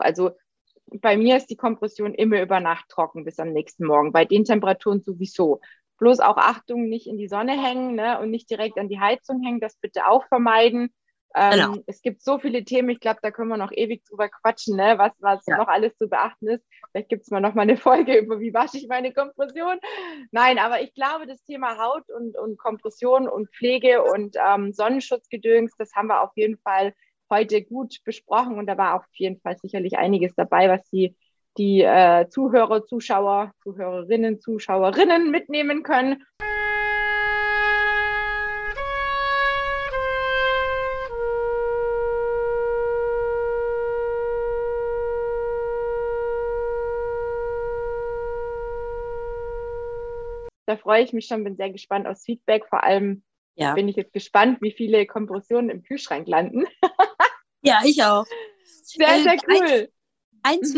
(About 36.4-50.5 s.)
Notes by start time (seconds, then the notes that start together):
36.40 G#4
38.76 C#5
39.91 C5
41.09 A#4